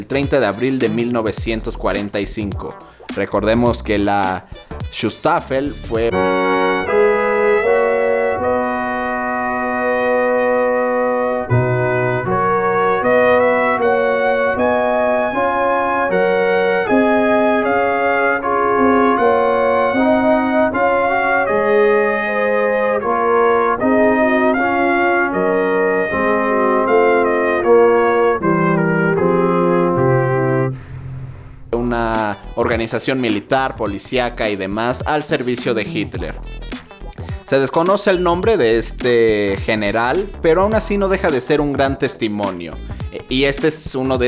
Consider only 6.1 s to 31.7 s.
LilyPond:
<<
  \new Staff \with { instrumentName = "trumpet" } { \time 4/4 \tempo 4 = 78 fis''4 e''2 dis''4~ | dis''2. b'4 | cis''4 dis''8 e''8 fis''4 gis''4~ | gis''4 fis''4 gis''4 f''4 |
cis''4 fis''2 f''4 | dis''2 cis''4 dis''4 | f''4 dis''2 f''8 dis''8 | cis''4 c''8 ais'8 gis'4 g'4 | }
  \new Staff \with { instrumentName = "horn" } { \time 4/4 ais'4 b'4 cis''4 b'4~ | b'2. fis'4 | ais'4 b'4 cis''4 dis''4 | cis''2 dis''4 cis''4 |
gis'4 cis''4 dis''4 cis''4~ | cis''4 c''4 ais'4 gis'8 fis'8 | f'4 ais'4 gis'8 fis'8 f'4~ | f'4 g'4. f'4 e'8 | }
  \new Staff \with { instrumentName = "trombone" } { \time 4/4 cis'4 gis'4 fis'2~ | fis'2. dis'4 | fis'1 | f'4 ais'4 gis'2 |
f'2 dis'4 f'8 fis'8 | gis'2 f'4 dis'4 | cis'2 c'2 | ais4 g4 c'2 | }
  \new Staff \with { instrumentName = "tuba" } { \time 4/4 fis4 gis4 ais4 b4~ | b2. b,4 | fis4 b4 ais4 b4 | cis'4 fis4 c'4 cis'4~ |
cis'8 c'8 ais4 c'4 cis'4 | gis2 ais4 c'4 | cis'4 fis4 gis4 a4 | ais4 e4 f4 c4 | }
>>